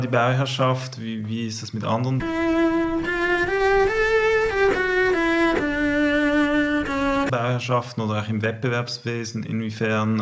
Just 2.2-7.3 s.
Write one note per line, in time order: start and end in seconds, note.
2.20 3.04 E4
3.05 3.47 F4
3.47 3.87 G4
3.87 4.50 A4
4.50 4.71 G4
4.74 5.13 F#4
5.13 5.56 E4
5.58 6.85 D4
6.86 7.28 C#4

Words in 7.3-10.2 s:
Bauherrschaften oder auch im Wettbewerbswesen? Inwiefern,